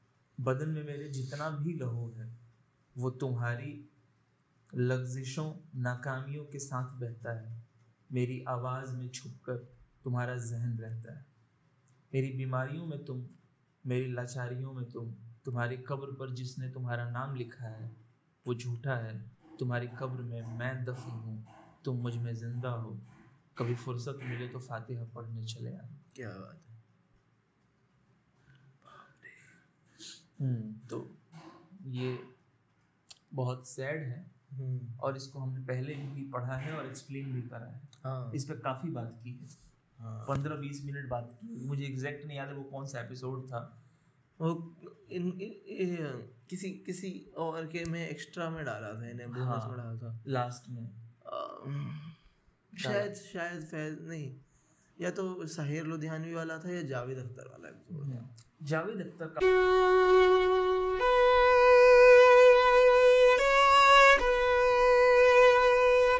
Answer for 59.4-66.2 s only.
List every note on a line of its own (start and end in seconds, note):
59.40 60.99 F#4
60.99 63.38 B4
63.38 64.18 C#5
64.19 66.19 B4